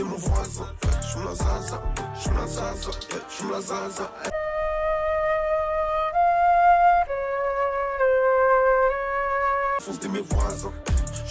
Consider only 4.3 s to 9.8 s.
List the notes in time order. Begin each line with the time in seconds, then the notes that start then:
4.30 D#5
6.12 F5
7.07 C#5
7.98 C5
8.89 C#5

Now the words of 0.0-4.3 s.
mon voisin. Je suis ma zaza, je suis ma zaza, je suis ma zaza, elle